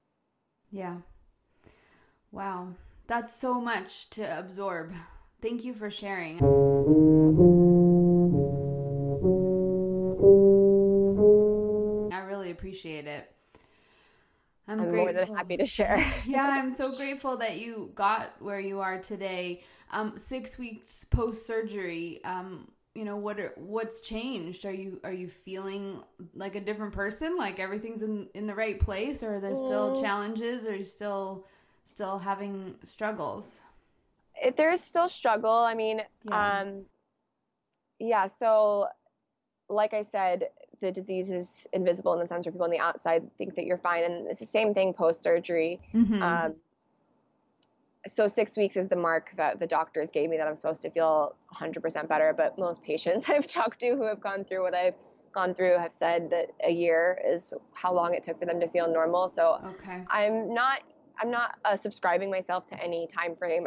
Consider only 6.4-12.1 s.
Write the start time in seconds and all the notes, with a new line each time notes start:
6.40 C#3
6.85 D#3
7.37 F3
8.31 C#3
9.22 F#3
10.21 G3
11.16 G#3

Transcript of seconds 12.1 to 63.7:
I really appreciate it. I'm, I'm more than happy to share. yeah, I'm so grateful that you got where you are today. Um, six weeks post surgery. Um, you know what? Are, what's changed? Are you are you feeling like a different person? Like everything's in in the right place, or are there still Mm. challenges? Or are you still still having struggles? If there is still struggle. I mean, Yeah. um, yeah. So, like I said, the disease is invisible in the sense where people on the outside think that you're fine, and it's the same thing post surgery. Mhm. Um, so six weeks is the mark that the doctors gave me that I'm supposed to feel 100% better. But most patients I've talked to who have gone through what I've gone through have said that a year is how long it took for them to feel normal. So okay. I'm not I'm not uh, subscribing myself to any time frame.